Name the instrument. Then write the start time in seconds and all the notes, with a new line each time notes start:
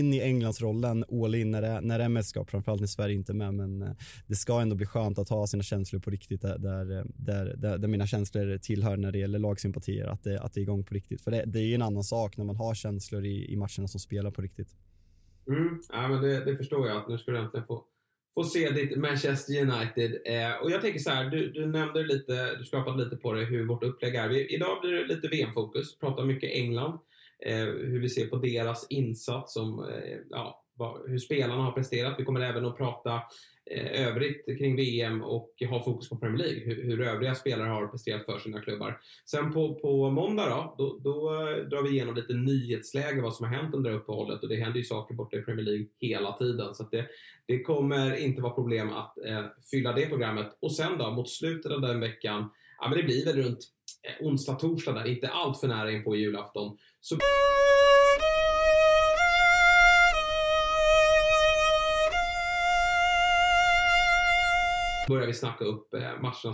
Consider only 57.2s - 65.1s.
violin
57.20 C#5
58.19 D#5
59.16 F5
60.12 D#5
62.11 F5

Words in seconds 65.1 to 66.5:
börjar vi snacka upp matcherna